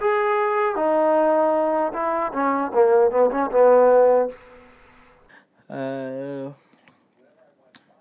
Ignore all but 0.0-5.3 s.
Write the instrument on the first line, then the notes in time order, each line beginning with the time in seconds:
trombone
0.00 G#4
0.75 D#4
1.93 E4
2.32 C#4
2.74 A#3
3.10 B3
3.30 C#4
3.51 B3